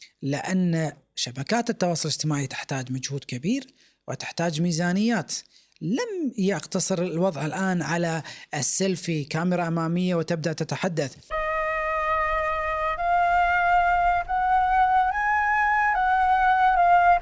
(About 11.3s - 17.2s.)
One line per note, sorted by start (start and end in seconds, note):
11.30 12.97 D#5
12.97 14.23 F5
14.26 15.11 F#5
15.11 15.94 G#5
15.94 16.76 F#5
16.76 17.18 F5